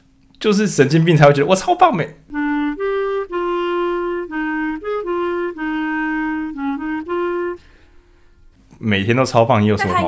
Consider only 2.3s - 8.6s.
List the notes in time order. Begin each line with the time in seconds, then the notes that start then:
2.30 D4
2.76 G4
3.29 F4
4.27 D#4
4.81 G#4
5.03 F4
5.54 D#4
6.53 C#4
6.76 D#4
7.05 F4